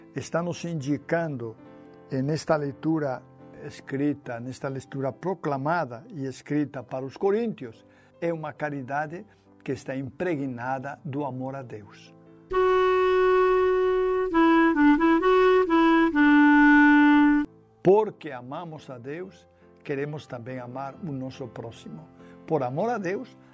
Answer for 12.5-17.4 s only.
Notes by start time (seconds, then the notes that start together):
12.51 F#4
14.31 E4
14.74 D4
14.97 E4
15.20 F#4
15.66 E4
16.12 D4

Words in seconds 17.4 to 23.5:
Porque amamos a Deus, queremos também amar o nosso próximo. Por amor a Deus,